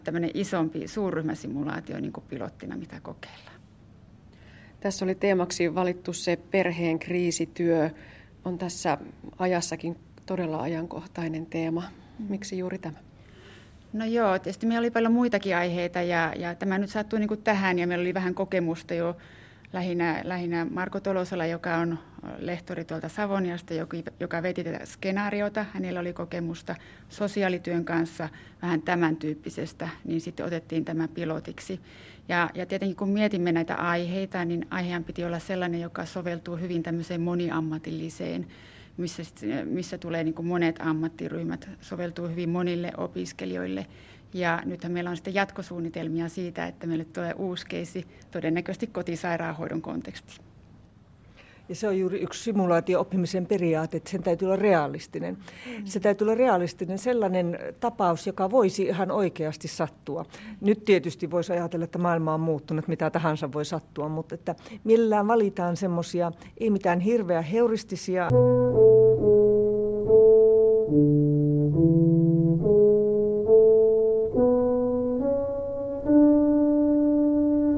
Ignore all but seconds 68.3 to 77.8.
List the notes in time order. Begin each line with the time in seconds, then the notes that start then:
68.30 B3
68.74 A3
69.20 G#3
70.06 A3
70.88 D3
71.74 E3
72.62 G#3
73.45 A3
74.35 B3
75.19 C#4
76.05 D4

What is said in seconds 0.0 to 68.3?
tämmöinen isompi suurryhmäsimulaatio niin kuin pilottina, mitä kokeillaan. Tässä oli teemaksi valittu se perheen kriisityö. On tässä ajassakin todella ajankohtainen teema. Miksi juuri tämä? No joo, tietysti meillä oli paljon muitakin aiheita ja, ja tämä nyt sattui niin kuin tähän ja meillä oli vähän kokemusta jo lähinnä, lähinnä Marko Tolosala, joka on lehtori tuolta Savoniasta, joka, veti tätä skenaariota. Hänellä oli kokemusta sosiaalityön kanssa vähän tämän tyyppisestä, niin sitten otettiin tämä pilotiksi. Ja, ja tietenkin kun mietimme näitä aiheita, niin aiheen piti olla sellainen, joka soveltuu hyvin tämmöiseen moniammatilliseen missä, missä tulee niin monet ammattiryhmät, soveltuu hyvin monille opiskelijoille. Ja nythän meillä on sitten jatkosuunnitelmia siitä, että meille tulee uusi keisi todennäköisesti kotisairaanhoidon konteksti. Ja se on juuri yksi simulaatio-oppimisen periaate, että sen täytyy olla realistinen. Mm. Se täytyy olla realistinen sellainen tapaus, joka voisi ihan oikeasti sattua. Nyt tietysti voisi ajatella, että maailma on muuttunut, mitä tahansa voi sattua, mutta että millään valitaan semmoisia, ei mitään hirveä heuristisia